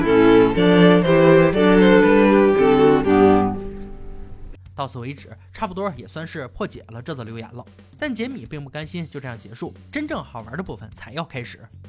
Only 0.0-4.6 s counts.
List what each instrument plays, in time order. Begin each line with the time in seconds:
0.00 cello A2, clarinet C#4, violin E4 A4
0.53 cello F3, clarinet D4, violin A4 D5
1.02 cello E3, clarinet E4, violin G4 C5
1.52 cello F#3, clarinet D4, violin A4 D5
1.80 violin C5
2.01 cello G3, violin B4
2.29 violin G4
2.55 cello D3, clarinet C4, violin A4
2.78 violin F#4
3.03 cello G2, clarinet B3, violin D4 G4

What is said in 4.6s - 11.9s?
到此为止，差不多也算是破解了这则留言了。但杰米并不甘心就这样结束，真正好玩的部分才要开始。